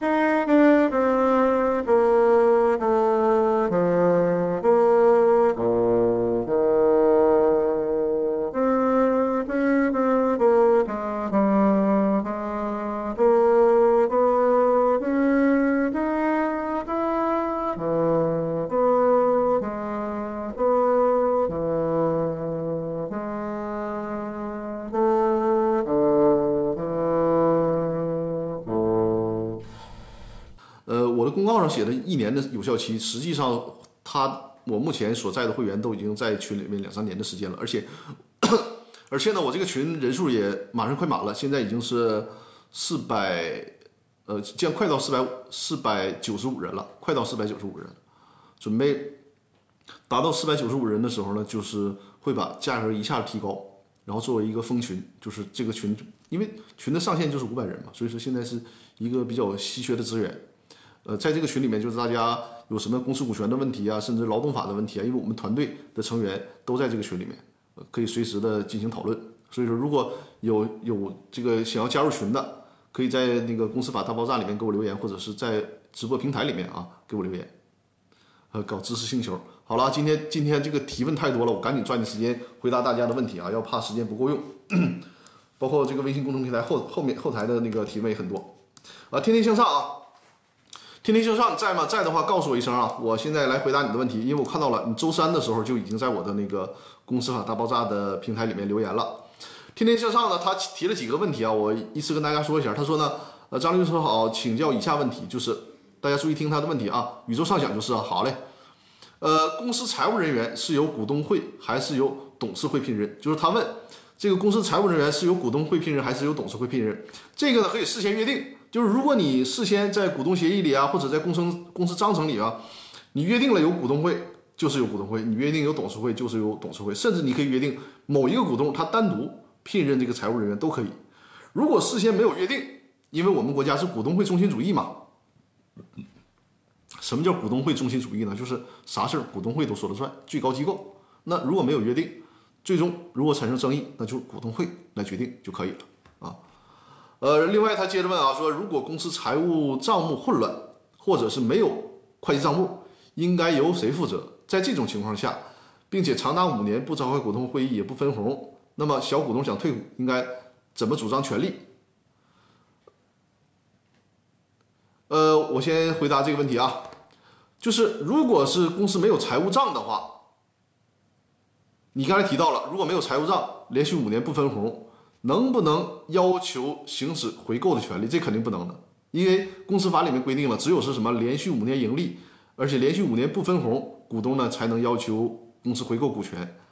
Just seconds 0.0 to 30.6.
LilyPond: \new Staff \with { instrumentName = "bassoon" } { \time 4/4 \tempo 4 = 65 dis'8 d'8 c'4 ais4 a4 | f4 ais4 ais,4 dis4~ | dis4~ dis16 c'4 cis'8 c'8 ais8 gis16~ | gis16 g4 gis4 ais4 b8.~ |
b16 cis'4 dis'4 e'4 e8.~ | e16 b4 gis4 b4 e8.~ | e4 gis2 a4 | d4 e2 a,4 | }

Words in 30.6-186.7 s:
呃，我的公告上写的一年的有效期，实际上它我目前所在的会员都已经在群里面两三年的时间了，而且而且呢，我这个群人数也马上快满了，现在已经是四百，呃，将快到四百五四百九十五人了，快到四百九十五人，准备。达到四百九十五人的时候呢，就是会把价格一下提高，然后作为一个封群，就是这个群，因为群的上限就是五百人嘛，所以说现在是一个比较稀缺的资源。呃，在这个群里面，就是大家有什么公司股权的问题啊，甚至劳动法的问题啊，因为我们团队的成员都在这个群里面，可以随时的进行讨论。所以说，如果有有这个想要加入群的，可以在那个公司法大爆炸里面给我留言，或者是在直播平台里面啊给我留言。呃，搞知识星球。好了，今天今天这个提问太多了，我赶紧抓紧时间回答大家的问题啊，要怕时间不够用。包括这个微信公众平台后后面后台的那个提问也很多啊。天天向上啊，天天向上在吗？在的话告诉我一声啊，我现在来回答你的问题，因为我看到了你周三的时候就已经在我的那个公司法大爆炸的平台里面留言了。天天向上呢，他提了几个问题啊，我依次跟大家说一下。他说呢，呃，张律师好，请教以下问题，就是大家注意听他的问题啊。宇宙上想就是啊好嘞。呃，公司财务人员是由股东会还是由董事会聘任？就是他问这个公司财务人员是由股东会聘任还是由董事会聘任？这个呢可以事先约定，就是如果你事先在股东协议里啊，或者在公司公司章程里啊，你约定了有股东会就是有股东会，你约定有董事会就是有董事会，甚至你可以约定某一个股东他单独聘任这个财务人员都可以。如果事先没有约定，因为我们国家是股东会中心主义嘛。什么叫股东会中心主义呢？就是啥事儿股东会都说了算，最高机构。那如果没有约定，最终如果产生争议，那就是股东会来决定就可以了。呃，另外他接着问啊，说如果公司财务账目混乱，或者是没有会计账目，应该由谁负责？在这种情况下，并且长达五年不召开股东会议也不分红，那么小股东想退股，应该怎么主张权利？呃，我先回答这个问题啊，就是如果是公司没有财务账的话，你刚才提到了，如果没有财务账，连续五年不分红，能不能要求行使回购的权利？这肯定不能的，因为公司法里面规定了，只有是什么连续五年盈利，而且连续五年不分红，股东呢才能要求公司回购股权。